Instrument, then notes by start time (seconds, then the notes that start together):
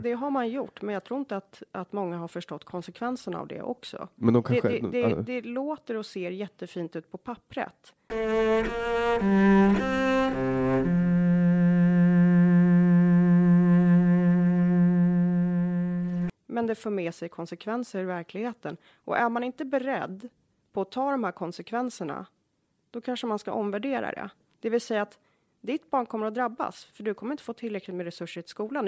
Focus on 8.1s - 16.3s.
cello
8.10 A3
8.66 A#3
9.20 G3
9.79 C4
10.32 C3
10.83 F3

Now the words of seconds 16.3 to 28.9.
men det för med sig konsekvenser i verkligheten. Och är man inte beredd på att ta de här konsekvenserna, då kanske man ska omvärdera det. Det vill säga att ditt barn kommer att drabbas, för du kommer inte få tillräckligt med resurser i skolan.